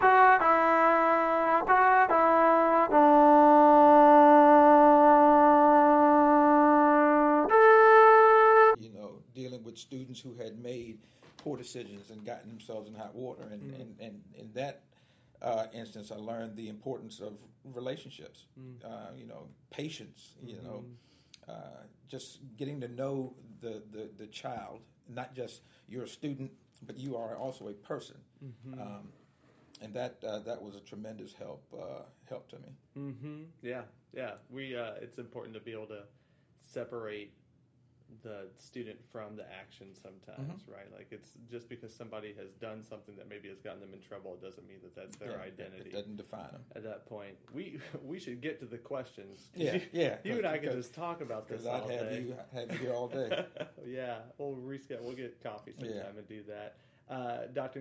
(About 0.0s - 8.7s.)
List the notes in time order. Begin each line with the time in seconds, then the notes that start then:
0.01 F#4
0.40 E4
1.68 F#4
2.09 E4
2.91 D4
7.49 A4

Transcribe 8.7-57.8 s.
You know, dealing with students who had made poor decisions and gotten themselves in hot water, and mm-hmm. and, and in that. Uh, instance, I learned the importance of relationships. Uh, you know, patience. You know, uh, just getting to know the, the, the child, not just you're a student, but you are also a person. Mm-hmm. Um, and that uh, that was a tremendous help uh, help to me. Mm-hmm. Yeah, yeah. We uh, it's important to be able to separate the student from the action sometimes, Mm-hmm. right? Like it's just because somebody has done something that maybe has gotten them in trouble, it doesn't mean that that's their Yeah, identity. It doesn't define them. At that point, we we should get to the questions. Yeah, you, yeah, You and I can just talk about this I'd have day. you have you here all day. yeah, we'll reschedule. We'll get coffee sometime Yeah. and do that. Uh, Dr.